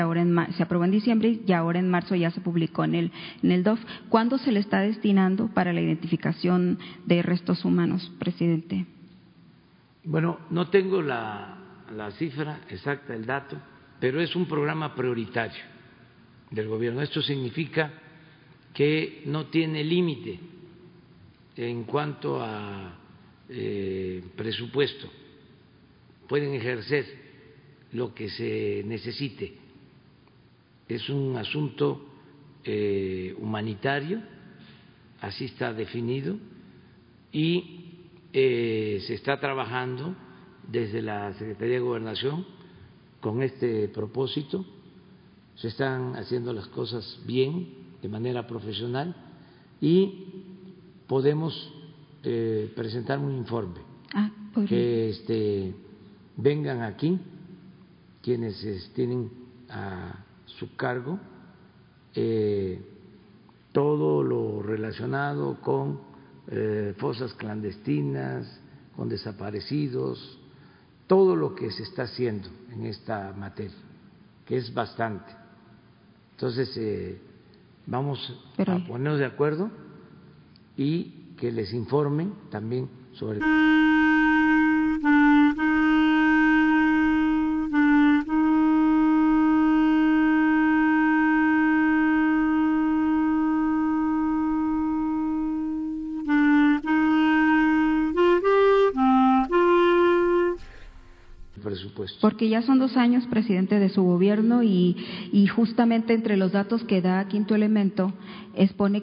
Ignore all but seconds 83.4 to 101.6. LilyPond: \new Staff \with { instrumentName = "clarinet" } { \time 4/4 \tempo 4 = 112 dis'2. d'4 | dis'1 | d'4 dis'2.~ | dis'1~ |
dis'1~ | dis'1 | d'4 dis'2~ dis'8 f'8 | g'4 c'4 f'2 | }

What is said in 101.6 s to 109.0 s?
el presupuesto. Porque ya son dos años, presidente, de su gobierno y, y justamente entre los datos que da Quinto Elemento expone